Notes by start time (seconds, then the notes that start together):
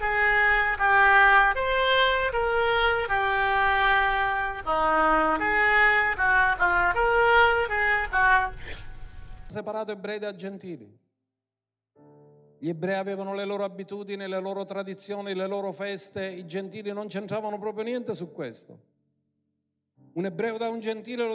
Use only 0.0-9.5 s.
0.00 G#4
0.78 G4
1.55 C5
2.33 A#4
3.08 G4
4.65 D#4
5.39 G#4
6.17 F#4
6.58 F4
6.94 A#4
7.68 G#4
8.12 F#4